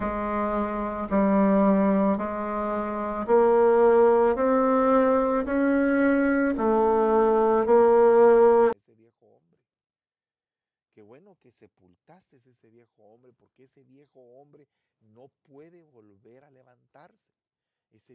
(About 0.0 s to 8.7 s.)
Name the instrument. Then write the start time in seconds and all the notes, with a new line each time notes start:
bassoon
0.00 G#3
1.10 G3
2.17 G#3
3.26 A#3
4.35 C4
5.45 C#4
6.57 A3
7.66 A#3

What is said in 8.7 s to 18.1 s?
ese viejo hombre. Qué bueno que sepultaste a ese viejo hombre, porque ese viejo hombre no puede volver a levantarse. Ese